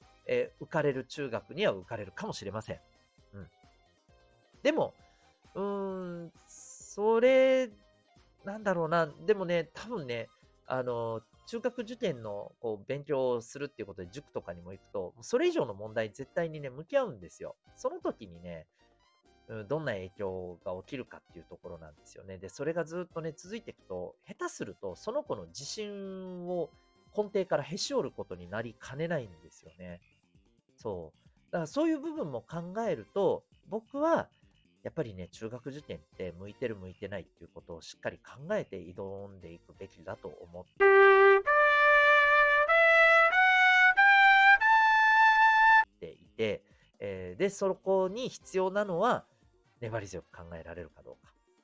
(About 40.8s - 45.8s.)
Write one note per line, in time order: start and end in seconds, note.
40.80 41.43 G4
41.46 42.67 D5
42.67 43.30 E5
43.31 43.94 F#5
43.96 44.59 G5
44.60 45.84 A5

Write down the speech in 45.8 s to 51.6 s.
ていて、えー、で、そこに必要なのは、粘り強く考えられるかどうか。